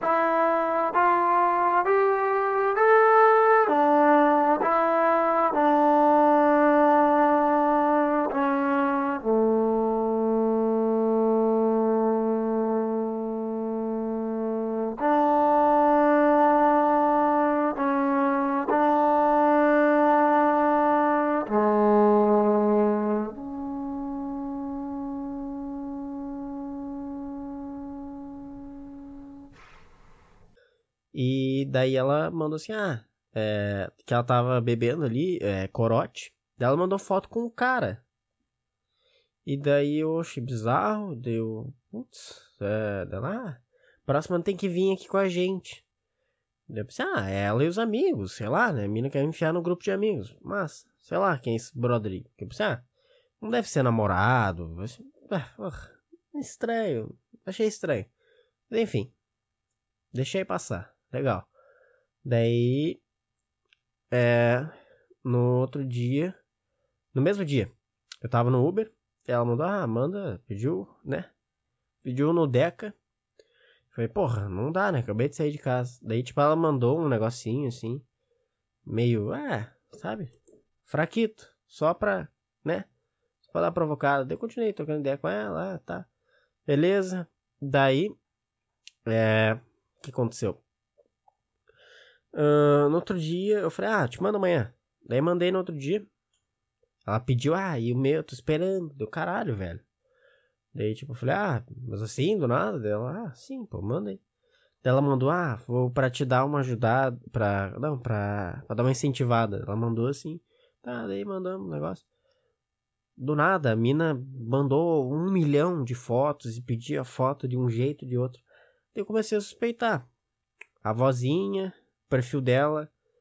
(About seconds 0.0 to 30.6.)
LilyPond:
\new Staff \with { instrumentName = "trombone" } { \time 4/4 \tempo 4 = 65 e'4 f'4 g'4 a'4 | d'4 e'4 d'2~ | d'4 cis'4 a2~ | a1~ |
a16 d'2. cis'8.~ | cis'16 d'2. gis8.~ | gis4~ gis16 cis'2~ cis'8.~ | cis'1 | }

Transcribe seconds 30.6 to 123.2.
E daí ela mandou assim, ah, é, que ela tava bebendo ali, é, corote. Daí ela mandou foto com o cara. E daí eu achei bizarro, deu, putz, é, dela, ah, próxima tem que vir aqui com a gente. Eu pensei, ah, ela e os amigos, sei lá, né? A mina quer enfiar no grupo de amigos. Mas, sei lá, quem é esse brother? Eu pensei, ah, não deve ser namorado. Ah, estranho. Achei estranho. Enfim. Deixei passar. Legal. Daí. É. No outro dia. No mesmo dia. Eu tava no Uber. Ela mandou, ah, Amanda pediu, né? Pediu no Deca Falei, porra, não dá, né? Acabei de sair de casa. Daí, tipo, ela mandou um negocinho assim, meio, ah, sabe? Fraquito. Só pra, né? Só pra dar provocada. Daí eu continuei trocando ideia com ela, ah, tá. Beleza. Daí, é. O que aconteceu? Uh, no outro dia, eu falei, ah, te mando amanhã. Daí mandei no outro dia. Ela pediu, ah, e o meu, eu tô esperando. Deu caralho, velho. Daí, tipo, eu falei, ah, mas assim, do nada? Dela, ah, sim, pô, manda aí. Daí ela mandou, ah, vou pra te dar uma ajudada, pra, não, pra, pra dar uma incentivada. Ela mandou assim, tá, daí mandamos um negócio. Do nada, a mina mandou um milhão de fotos e pedia foto de um jeito de outro. Daí eu comecei a suspeitar. A vozinha, perfil dela,